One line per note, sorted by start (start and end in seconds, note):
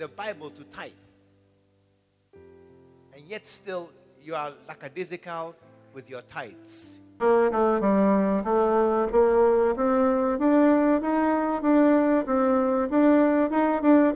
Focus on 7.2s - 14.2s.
7.20 7.51 A#3
7.51 7.80 A3
7.80 8.43 G3
8.44 9.07 A3
9.12 9.75 A#3
9.76 10.38 C4
10.38 11.01 D4
11.01 11.62 D#4
11.62 12.25 D4
12.26 12.89 C4
12.90 13.50 D4
13.50 13.81 D#4
13.81 14.13 D4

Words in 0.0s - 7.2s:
the Bible to tithe. And yet, still, you are lackadaisical with your tithes.